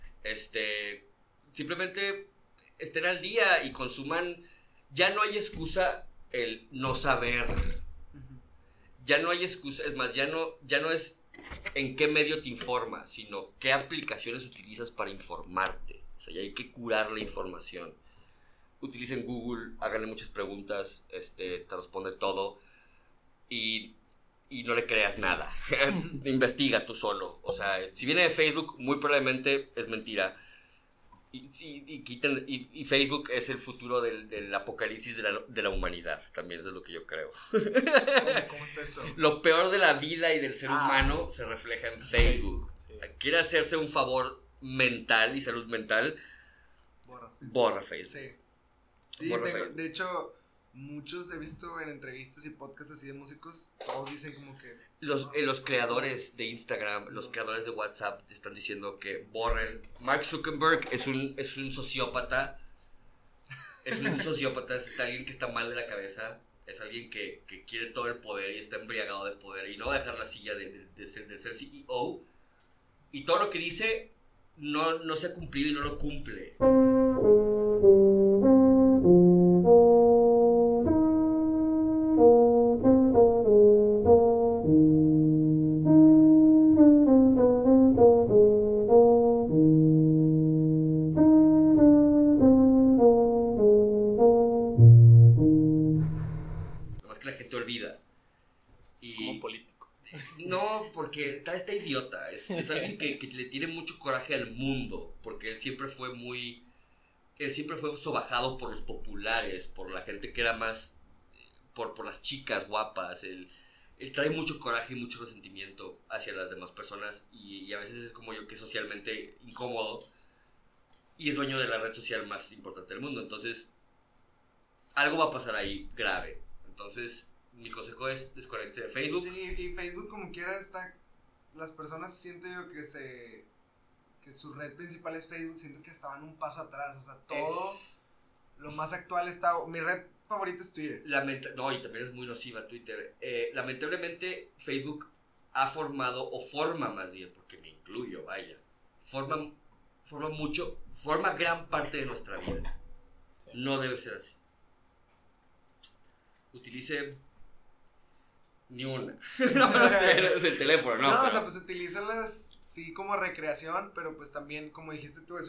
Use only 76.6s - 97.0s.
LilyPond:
\new Staff \with { instrumentName = "tuba" } { \time 4/4 \tempo 4 = 99 c'4 gis4 g4 c'4 | f4 ais2 dis'4~ | dis'4~ dis'16 ais4 c'8 ais8 gis8.~ | gis16 ais4 dis2 dis'8.~ |
dis'8. d'8 c'8 b8 c'8 ais8 gis8.~ | gis16 ais4 dis2~ dis8. | dis'4 d'4 c'4 ais4 | gis4 ais4 ais,4 dis4 | }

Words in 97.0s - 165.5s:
Nomás que la gente olvida. Y, Como político. No, porque está, está idiota. Es, es alguien que, que le tiene mucho coraje al mundo. Porque él siempre fue muy. Él siempre fue sobajado por los populares, por la gente que era más. eh, por, por las chicas guapas. Él, él trae mucho coraje y mucho resentimiento hacia las demás personas. Y, y a veces es como yo que es socialmente incómodo. Y es dueño de la red social más importante del mundo. Entonces. Algo va a pasar ahí grave. Entonces. Mi consejo es desconecte de Facebook. Sí, y Facebook como quiera está, las personas siento yo que se, que su red principal es Facebook, siento que estaban un paso atrás, o sea, todo Es- lo más actual está, mi red favorita es Twitter. Lamenta- no, y también es muy nociva Twitter. Eh, lamentablemente, Facebook ha formado, o forma más bien, porque me incluyo, vaya, forma, forma mucho, forma gran parte de nuestra vida. Sí. No debe ser así. Utilice ni una. no, no sé, es el teléfono, no. No, o sea, pues utilízalas sí como recreación, pero pues también, como dijiste tú, es